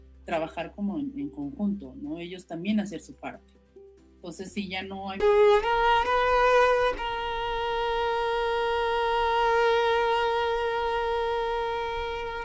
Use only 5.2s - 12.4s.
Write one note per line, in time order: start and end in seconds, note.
5.20 5.63 G#4
5.63 6.05 A#4
6.05 6.93 B4
6.97 12.45 A#4